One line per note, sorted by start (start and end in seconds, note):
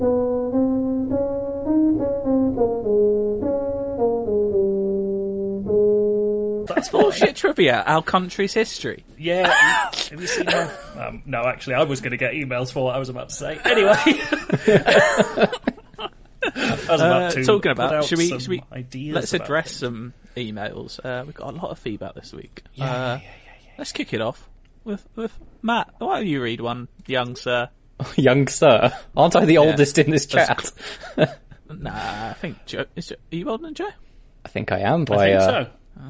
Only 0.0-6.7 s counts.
0.00 0.52 B3
0.52 1.09 C4
1.10 1.65 C#4
1.65 1.94 D#4
1.98 2.24 C#4
2.24 2.52 C4
2.57 2.83 A#3
2.83 3.40 G#3
3.41 3.98 C#4
3.98 4.25 A#3
4.25 4.51 G#3
4.51 5.65 G3
5.66 6.66 G#3